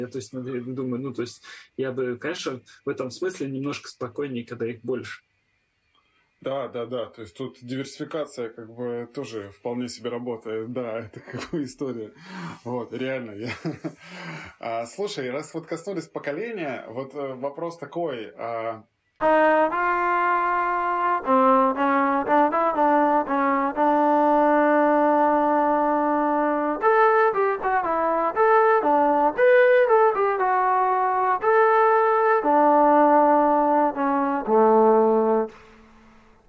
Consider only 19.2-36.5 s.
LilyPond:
\new Staff \with { instrumentName = "trombone" } { \time 4/4 \tempo 4 = 118 dis'4 f'2. | c'4 cis'4 d'8 e'8 d'4 | cis'4 d'2.~ | d'2. a'4 |
g'8 fis'8 e'4 a'4 d'4 | b'4 a'8 g'8 fis'2 | a'2 d'2~ | d'4 cis'4 a2 | }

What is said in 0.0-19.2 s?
Я, то есть, думаю, ну, то есть, я бы, конечно, в этом смысле немножко спокойнее, когда их больше. Да, да, да. То есть тут диверсификация как бы тоже вполне себе работает. Да, это как бы история. Вот, реально. Я... А, слушай, раз вот коснулись поколения, вот э, вопрос такой. А,